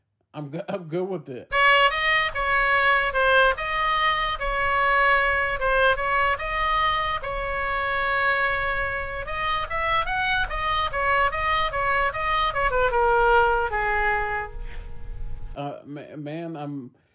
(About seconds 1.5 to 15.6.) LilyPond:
\new Staff \with { instrumentName = "oboe" } { \time 4/4 \tempo 4 = 147 cis''4 dis''4 cis''2 | c''4 dis''2 cis''4~ | cis''2 c''4 cis''4 | dis''2 cis''2~ |
cis''2. dis''4 | e''4 fis''4 dis''4 cis''4 | dis''4 cis''4 dis''4 cis''8 b'8 | ais'2 gis'2 | }